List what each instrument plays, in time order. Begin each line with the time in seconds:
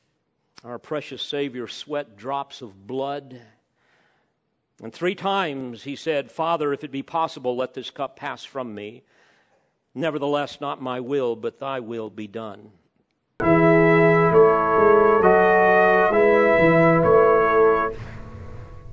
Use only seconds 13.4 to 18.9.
13.40 tuba E3, trombone E4, horn G#4, trumpet E5
14.30 tuba A3, horn A4, trumpet C#5
14.76 tuba G#3
15.20 tuba F#3, trombone F#4, trumpet D#5
16.09 tuba G#3, trombone E4, horn B4, trumpet E5
16.58 tuba E3
17.03 tuba A3, trumpet C#5
17.44 horn A4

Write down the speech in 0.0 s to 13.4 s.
our precious Savior sweat drops of blood. And three times he said, Father, if it be possible, let this cup pass from me. Nevertheless, not my will, but thy will be done.